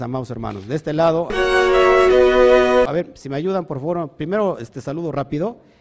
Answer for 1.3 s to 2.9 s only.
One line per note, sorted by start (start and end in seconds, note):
1.30 2.08 A#3
1.30 2.86 F#4
1.30 2.09 C#5
1.30 1.70 F#5
1.73 2.09 E5
2.09 2.86 B3
2.09 2.86 B4
2.09 2.86 D#5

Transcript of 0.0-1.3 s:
amados hermanos. De este lado,